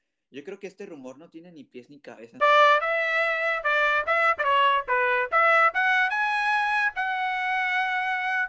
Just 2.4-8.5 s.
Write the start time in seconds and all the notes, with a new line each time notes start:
2.40 D5
2.80 E5
3.63 D5
4.06 E5
4.38 C#5 D5
4.88 B4
5.31 E5
5.73 F#5
6.10 G#5
6.95 F#5